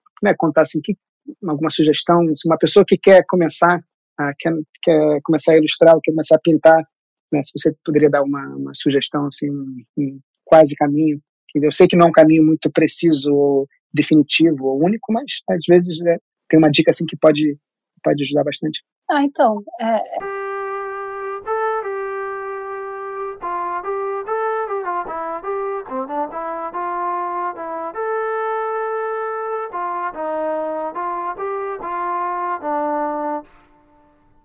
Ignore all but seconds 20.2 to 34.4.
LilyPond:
\new Staff \with { instrumentName = "trombone" } { \time 4/4 \tempo 4 = 145 g'2. a'4 | g'2.~ g'8. f'16~ | f'8. g'4 a'4 g'8 f'8 e'16~ | e'8. g'4 c'8 d'8 e'4 f'16~ |
f'4.~ f'16 e'4 a'4~ a'16~ | a'2. f'4 | dis'2 f'4 g'4 | f'2 d'2 | }